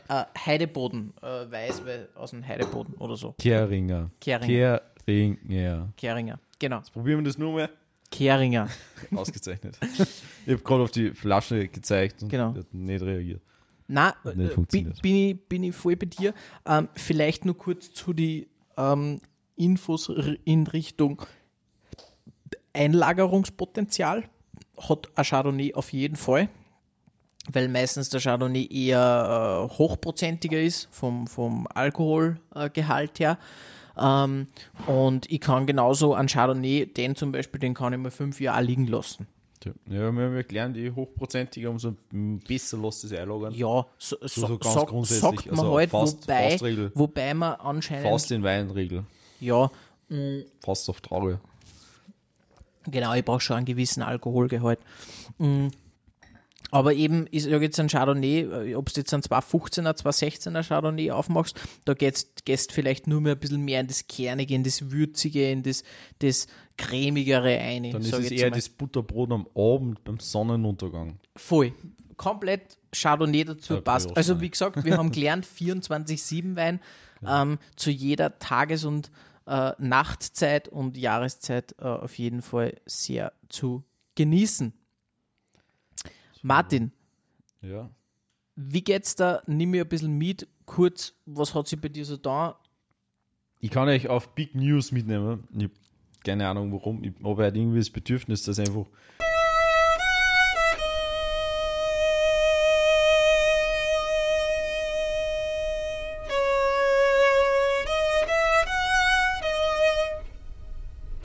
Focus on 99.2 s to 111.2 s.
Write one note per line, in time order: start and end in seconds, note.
99.20 99.98 E5
99.98 100.55 F#5
100.55 100.74 E5
100.78 106.29 D#5
106.29 107.86 C#5
107.86 108.25 D#5
108.27 108.66 E5
108.66 109.41 F#5
109.41 110.20 D#5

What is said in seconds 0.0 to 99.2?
Äh, Heideboden. Äh, weiß, weil aus dem Heideboden oder so. Keringer. Keringer. Keringer. Keringer. Genau. Probieren wir das nur mal. Keringer. Ausgezeichnet. ich habe gerade auf die Flasche gezeigt und Genau. hat nicht reagiert. Na, nicht äh, bin, funktioniert. bin, ich, bin ich voll bei dir. Ähm, vielleicht nur kurz zu die ähm, Infos in Richtung Einlagerungspotenzial. Hat ein Chardonnay auf jeden Fall, weil meistens der Chardonnay eher äh, hochprozentiger ist vom, vom Alkoholgehalt her. Ähm, und ich kann genauso an Chardonnay, den zum Beispiel, den kann ich mir fünf Jahre liegen lassen. Ja, wir haben erklärt, die hochprozentige, umso besser lässt es einlagern. Ja, so, so, so ganz sagt, grundsätzlich, sagt man also halt, fast- wobei, Faustregel. wobei man anscheinend, Fast in Weinregel. ja, Fast auf Traube. Genau, ich brauche schon einen gewissen Alkoholgehalt. Mm, Aber eben, ich sage jetzt ein Chardonnay, ob du jetzt ein 215er, 216er Chardonnay aufmachst, da gehst, gehst vielleicht nur mehr ein bisschen mehr in das Kernige, in das Würzige, in das, das Cremigere ein. Dann ist es eher mal. das Butterbrot am Abend beim Sonnenuntergang. Voll. Komplett Chardonnay dazu Ja, passt. Also wie gesagt, wir haben gelernt, 24-7 Wein ähm, zu jeder Tages- und äh, Nachtzeit und Jahreszeit äh, auf jeden Fall sehr zu genießen. Martin, Ja. wie geht's da? Nimm mir ein bisschen mit. Kurz, was hat sich bei dir so da? Ich kann euch auf Big News mitnehmen. Ich hab keine Ahnung warum. Ich habe halt irgendwie das Bedürfnis, dass einfach